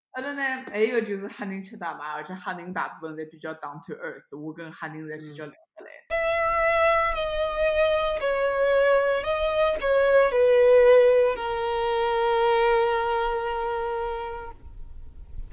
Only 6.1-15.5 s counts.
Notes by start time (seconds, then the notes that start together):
6.10 E5
7.14 D#5
8.20 C#5
9.23 D#5
9.80 C#5
10.31 B4
11.35 A#4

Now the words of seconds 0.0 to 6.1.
阿拉呢，还有一个就是黑人吃大麻，而且黑人大部分侪比较 down to earth，我跟黑人侪比较聊得来，